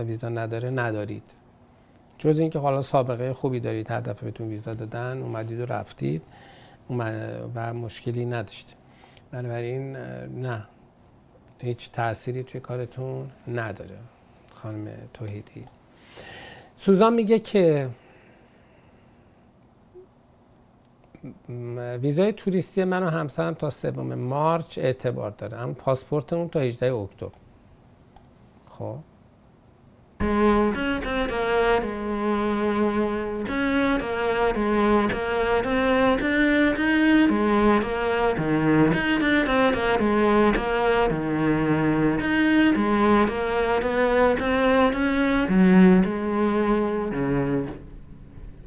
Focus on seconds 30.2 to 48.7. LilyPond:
\new Staff \with { instrumentName = "cello" } { \time 4/4 \tempo 4 = 110 gis4 cis'8 c'8 ais4 gis4~ | gis2 cis'4 ais4 | gis4 ais4 c'4 d'4 | dis'4 gis4 ais4 dis4 |
dis'8 d'8 c'8 ais8 gis4 ais4 | dis2 dis'4 gis4 | ais4 b4 c'4 cis'4 | fis4 gis2 cis4 | }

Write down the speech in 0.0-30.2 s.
و ویزا نداره ندارید. جز اینکه حالا سابقه خوبی دارید هر دفعه بهتون ویزا دادن اومدید و رفتید. و مشکلی نداشتید بنابراین نه. هیچ تأثیری توی کارتون نداره خانم توحیدی. سوزان میگه که ویزای توریستی من و همسرم تا سوم مارچ اعتبار داره. اما پاسپورتمون تا 18 اکتبر. خب.